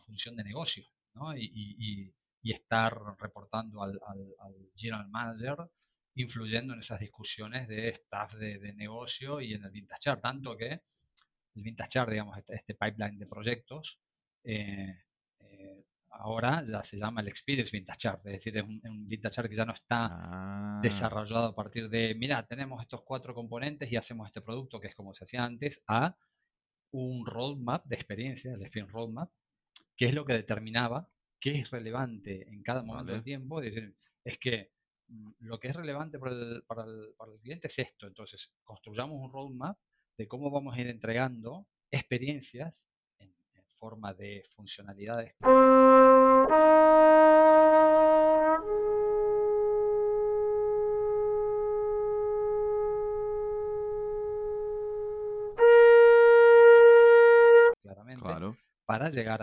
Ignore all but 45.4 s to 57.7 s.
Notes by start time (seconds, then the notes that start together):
45.44 C4
46.48 D#4
48.60 G#4
55.58 A#4